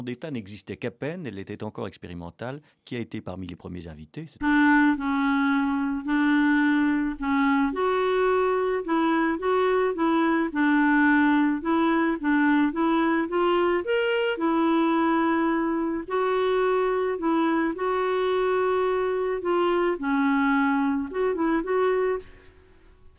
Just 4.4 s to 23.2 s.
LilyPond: \new Staff \with { instrumentName = "clarinet" } { \time 4/4 \tempo 4 = 108 d'4 cis'2 d'4~ | d'4 cis'4 fis'2 | e'4 fis'4 e'4 d'4~ | d'4 e'4 d'4 e'4 |
f'4 ais'4 e'2~ | e'4 fis'2 e'4 | fis'2. f'4 | cis'2 fis'8 e'8 fis'4 | }